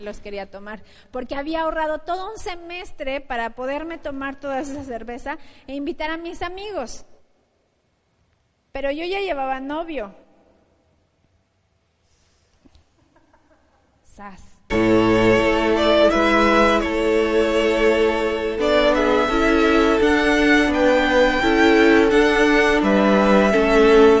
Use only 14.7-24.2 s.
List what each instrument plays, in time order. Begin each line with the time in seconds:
14.70 cello A2, viola E4, violin A4 C#5
15.38 cello A3
15.76 violin D5
16.10 cello G#3, violin B4 E5
16.80 cello A3, violin A4 C#5
18.58 cello B3, viola D4, violin D5
18.94 violin G#4 E5
19.28 cello C#4, viola E4, violin A4
20.00 cello D4, viola D4, violin F#5
20.67 cello B3, violin B4 G5
21.42 cello C#4, viola E4, violin A4
22.09 viola D4, cello D4, violin F#5
22.82 cello G3, violin B4 E5
23.51 cello A3, viola C#4, violin A4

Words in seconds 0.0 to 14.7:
los quería tomar, porque había ahorrado todo un semestre para poderme tomar toda esa cerveza e invitar a mis amigos. Pero yo ya llevaba novio. Sas.